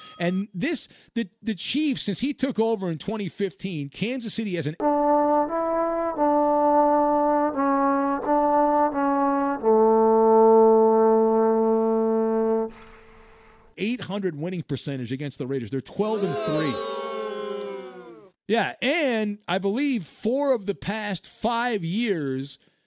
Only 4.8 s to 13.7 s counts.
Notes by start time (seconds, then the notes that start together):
4.80 D4
5.47 E4
6.15 D4
7.52 C#4
8.25 D4
8.91 C#4
9.59 A3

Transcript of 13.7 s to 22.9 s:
800 winning percentage against the Raiders. They're 12 and three. Yeah, and I believe four of the past five years